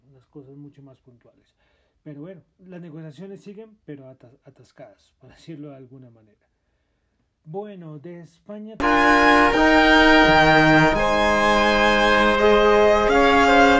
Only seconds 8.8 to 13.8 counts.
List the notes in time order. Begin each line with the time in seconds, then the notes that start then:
8.80 D4 F4 A#4 G#5
9.52 D#4 G5
10.27 D#3
10.92 G#3 C5 G#5
12.38 G#4 D#5
13.08 C#4 C#5 F5
13.47 C5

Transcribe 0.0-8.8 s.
unas cosas mucho más puntuales. Pero bueno, las negociaciones siguen, pero atascadas, por decirlo de alguna manera. Bueno, de España